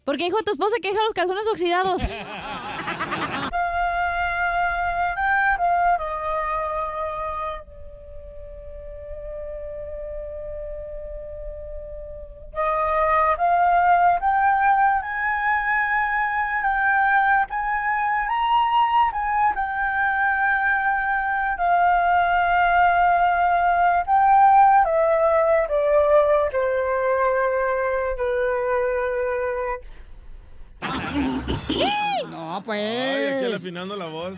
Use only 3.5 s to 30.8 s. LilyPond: \new Staff \with { instrumentName = "flute" } { \time 4/4 \tempo 4 = 73 f''2 g''8 f''8 dis''4~ | dis''4 d''2.~ | d''2. dis''4 | f''4 g''4 gis''2 |
g''4 gis''4 ais''4 gis''8 g''8~ | g''2 f''2~ | f''4 g''4 e''4 d''4 | c''2 b'2 | }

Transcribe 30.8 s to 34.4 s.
No, Ay, pues. aquí afinando la voz.